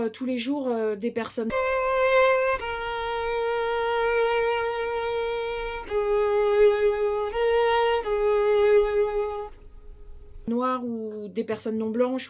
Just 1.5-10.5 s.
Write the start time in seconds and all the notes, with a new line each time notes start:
1.50 C5
2.59 A#4
5.88 G#4
7.32 A#4
8.03 G#4